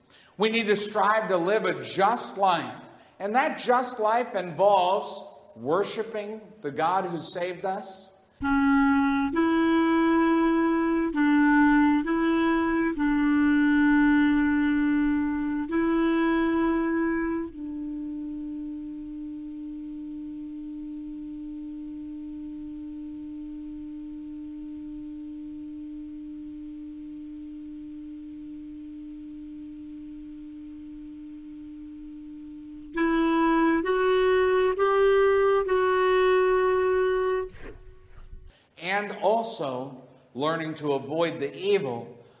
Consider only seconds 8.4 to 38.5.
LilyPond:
\new Staff \with { instrumentName = "clarinet" } { \time 4/4 \tempo 4 = 66 cis'4 e'2 d'4 | e'4 d'2. | e'2 d'2~ | d'1~ |
d'1~ | d'1~ | d'2. e'4 | fis'4 g'4 fis'2 | }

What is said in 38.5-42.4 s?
and also learning to avoid the evil